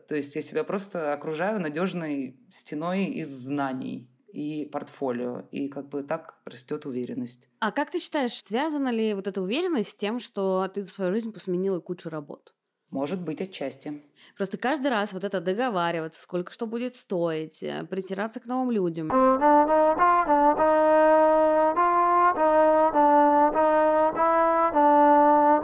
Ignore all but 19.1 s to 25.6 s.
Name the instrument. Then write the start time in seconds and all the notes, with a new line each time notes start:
trombone
19.10 C4
19.39 D4
19.66 D#4
19.98 F4
20.26 D4
20.57 D#4
21.75 F4
22.35 D#4
22.93 D4
23.53 D#4
24.15 E4
24.72 D4